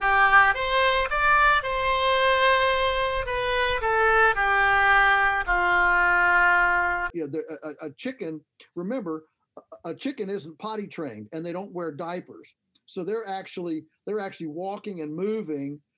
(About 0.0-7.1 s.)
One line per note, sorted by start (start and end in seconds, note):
0.00 0.54 G4
0.54 1.08 C5
1.10 1.62 D5
1.62 3.26 C5
3.26 3.80 B4
3.81 4.35 A4
4.35 5.44 G4
5.46 7.10 F4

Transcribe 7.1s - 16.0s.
You know, a, a, chicken. Remember, a chicken isn't potty trained, and they don't wear diapers. So they're actually they're actually walking and moving,